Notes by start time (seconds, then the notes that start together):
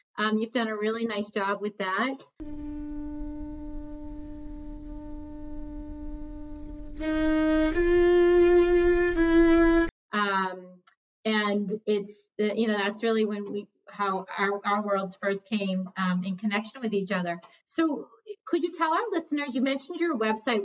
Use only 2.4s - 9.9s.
2.40 D4
7.00 D#4
7.74 F4
9.15 E4